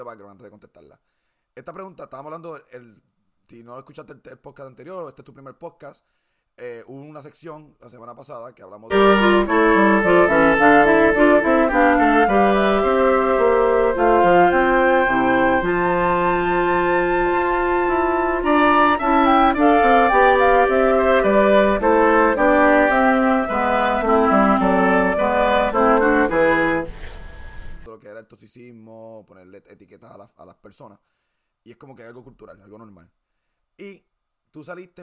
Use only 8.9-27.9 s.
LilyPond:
<<
  \new Staff \with { instrumentName = "flute" } { \time 4/4 \tempo 4 = 107 d''4 cis''4 d''8 e''8 f''8 e''8 | d''8 e''8 f''4. e''4.~ | e''4 f''4 g''2 | a''1~ |
a''4 ais''4 a''8 g''8 f''4 | g''8 f''8 e''4 d''4 c''4 | d''4 e''2. | d''2 c''4 b'4 | }
  \new Staff \with { instrumentName = "oboe" } { \time 4/4 ais'4 a'2.~ | a'4 g'8 a'8 b'4 c''4~ | c''1~ | c''1~ |
c''4 d''4 e''4 d''4~ | d''4. c''8 b'4 a'4 | g'2 b'4 e'4 | a'4 b'4 e'8 fis'8 gis'4 | }
  \new Staff \with { instrumentName = "clarinet" } { \time 4/4 g'8 f'8 e'4 f'8 cis'8 d'8 e'8 | f'8 e'8 d'4 g'2~ | g'4 f'2 e'4 | f'1~ |
f'2 e'4 a'4 | g'2. e'4 | d'4 c'4 b4 c'4~ | c'4 b4 c'8 d'8 e'4 | }
  \new Staff \with { instrumentName = "bassoon" } { \time 4/4 g4 a8 g8 f8 e8 d4 | d'8 c'8 b8 a8 g4 c'4 | ais4 a8 f8 c'4 c4 | f2. f'4 |
e'4 d'4 cis'4 d'8 c'8 | b4 c'4 g4 a4 | b4 c'4 gis4 a8 g8 | fis4 gis4 a4 e4 | }
>>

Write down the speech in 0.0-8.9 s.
para que antes de contestarla. Esta pregunta, estábamos hablando, el, si no escuchaste el, podcast anterior, este es tu primer podcast, eh, hubo una sección la semana pasada que hablamos